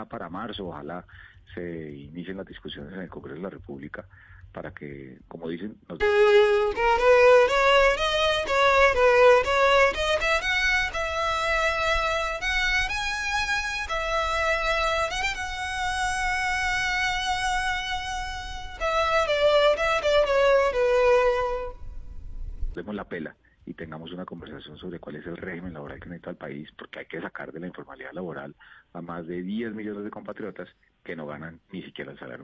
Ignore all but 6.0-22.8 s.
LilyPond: \new Staff \with { instrumentName = "violin" } { \time 4/4 \tempo 4 = 122 gis'4. ais'8 b'4 cis''4 | dis''4 cis''4 b'4 cis''4 | dis''8 e''8 fis''4 e''2~ | e''4 fis''4 gis''2 |
e''2~ e''8 fis''16 g''16 fis''4~ | fis''1~ | fis''2 e''4 d''4 | e''8 d''8 cis''4 b'2 | }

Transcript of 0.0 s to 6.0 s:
para marzo, ojalá se inicien las discusiones en el Congreso de la República para que, como dicen, nos